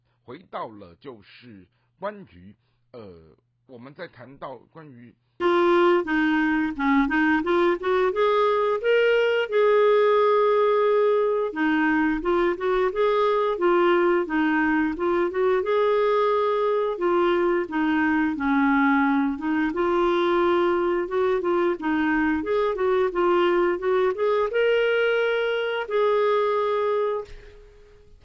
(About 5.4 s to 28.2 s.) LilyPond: \new Staff \with { instrumentName = "clarinet" } { \time 4/4 \tempo 4 = 88 f'4 dis'4 cis'8 dis'8 f'8 fis'8 | gis'4 ais'4 gis'2~ | gis'4 dis'4 f'8 fis'8 gis'4 | f'4 dis'4 f'8 fis'8 gis'4~ |
gis'4 f'4 dis'4 cis'4~ | cis'8 dis'8 f'2 fis'8 f'8 | dis'4 gis'8 fis'8 f'4 fis'8 gis'8 | ais'2 gis'2 | }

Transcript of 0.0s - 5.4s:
回到了就是关于呃，我们在谈到关于